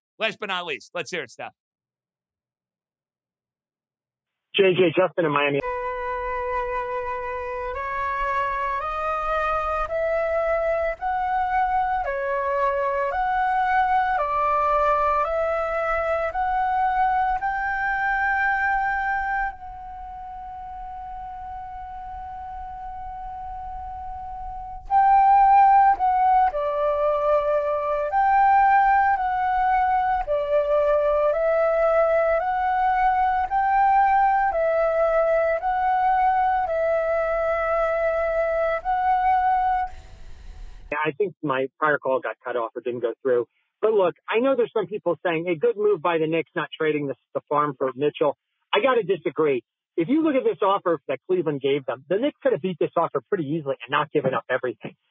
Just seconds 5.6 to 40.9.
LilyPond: \new Staff \with { instrumentName = "flute" } { \time 4/4 \tempo 4 = 56 b'2 cis''4 dis''4 | e''4 fis''4 cis''4 fis''4 | d''4 e''4 fis''4 g''4~ | g''4 fis''2.~ |
fis''2 g''4 fis''8 d''8~ | d''4 g''4 fis''4 d''4 | e''4 fis''4 g''4 e''4 | fis''4 e''2 fis''4 | }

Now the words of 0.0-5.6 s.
last but not least, let's hear it, Steph. JJ, Justin in Miami.